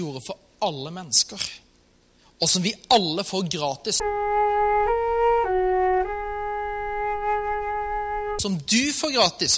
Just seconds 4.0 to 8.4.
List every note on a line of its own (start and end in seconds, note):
4.00 4.86 G#4
4.86 5.44 A#4
5.44 6.02 F#4
6.03 8.39 G#4